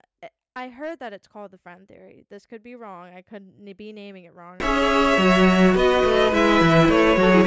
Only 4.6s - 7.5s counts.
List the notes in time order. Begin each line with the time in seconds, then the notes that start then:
4.60 C#4 G#4 C#5 E5
5.17 F#3 F#4
5.74 B3 B4 D#5
6.03 A3
6.32 G#3 E4 E5
6.61 E3
6.88 A3 C#5
7.17 F#3 F#4 A4
7.30 E4 G#4